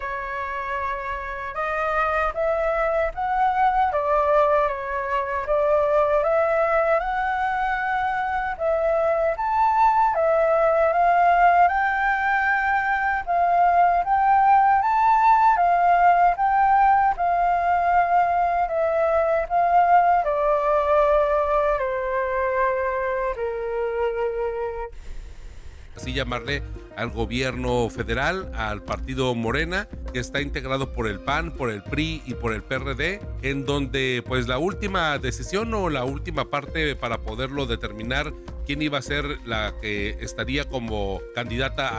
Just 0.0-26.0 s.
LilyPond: \new Staff \with { instrumentName = "flute" } { \time 4/4 \tempo 4 = 77 cis''2 dis''4 e''4 | fis''4 d''4 cis''4 d''4 | e''4 fis''2 e''4 | a''4 e''4 f''4 g''4~ |
g''4 f''4 g''4 a''4 | f''4 g''4 f''2 | e''4 f''4 d''2 | c''2 ais'2 | }